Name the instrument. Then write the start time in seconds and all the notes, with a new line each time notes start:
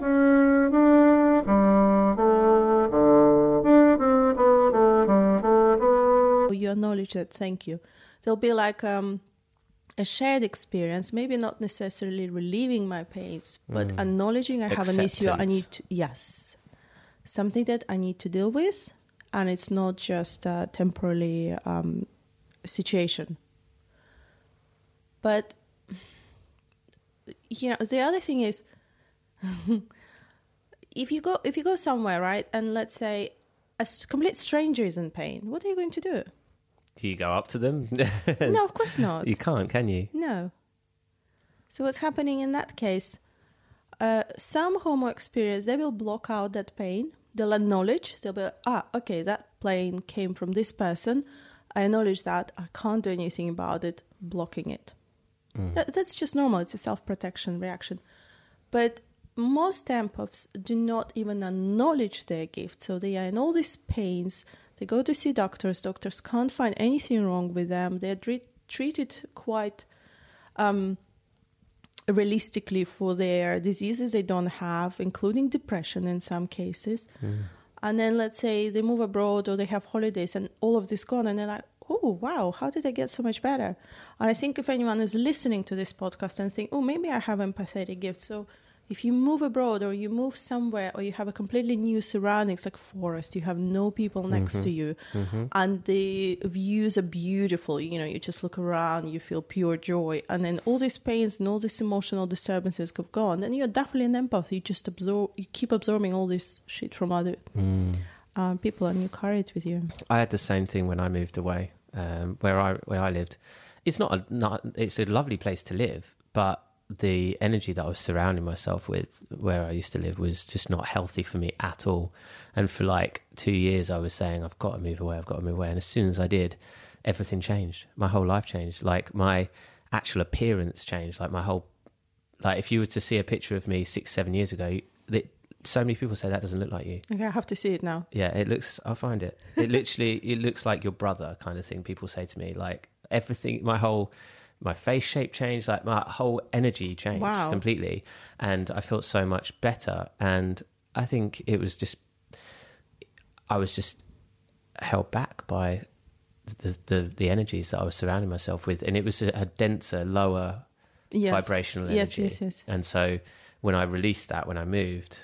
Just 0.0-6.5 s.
bassoon
0.00 C#4
0.70 D4
1.46 G3
2.16 A3
2.90 D3
3.62 D4
3.98 C4
4.35 B3
4.71 A3
5.06 G3
5.41 A3
5.78 B3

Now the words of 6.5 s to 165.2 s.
you acknowledge that, thank you. There'll be like um, a shared experience, maybe not necessarily relieving my pains, but acknowledging I have an issue I need to, yes, something that I need to deal with, and it's not just a temporarily um, situation. But you know, the other thing is, if you go if you go somewhere right, and let's say a complete stranger is in pain, what are you going to do? Do you go up to them? no, of course not. You can't, can you? No. So what's happening in that case? Uh, some homo experience they will block out that pain. They'll acknowledge. They'll be ah okay that pain came from this person. I acknowledge that. I can't do anything about it. Blocking it. That- that's just normal. It's a self protection reaction. But most empaths do not even acknowledge their gift. So they are in all these pains. They go to see doctors. Doctors can't find anything wrong with them. They're tre- treated quite um, realistically for their diseases they don't have, including depression in some cases. And then let's say they move abroad or they have holidays and all of this gone, and they're like, oh, wow, how did I get so much better? And I think if anyone is listening to this podcast and think, oh, maybe I have empathetic gifts. So if you move abroad or you move somewhere or you have a completely new surroundings like forest, you have no people next to you, and the views are beautiful. You know, you just look around, you feel pure joy, and then all these pains and all these emotional disturbances have gone. Then you're definitely an empath. You just absorb, you keep absorbing all this shit from other um, people, and you carry it with you. I had the same thing when I moved away, um, where I where I lived. It's not a not. It's a lovely place to live, but the energy that I was surrounding myself with where I used to live was just not healthy for me at all. And for like two years, I was saying, I've got to move away, I've got to move away. And as soon as I did, everything changed. My whole life changed. Like my actual appearance changed. Like my whole, like if you were to see a picture of me six, seven years ago, it, so many people say that doesn't look like you. Okay, I have to see it now. Yeah, it looks. I'll find it. It literally, it looks like your brother, kind of thing. People say to me, like everything. My whole, my face shape changed. Like my whole energy changed Wow. completely, and I felt so much better. And I think it was just, I was just held back by the the, the energies that I was surrounding myself with, and it was a, a denser, lower Yes. vibrational energy. Yes, yes, yes. And so when I released that, when I moved,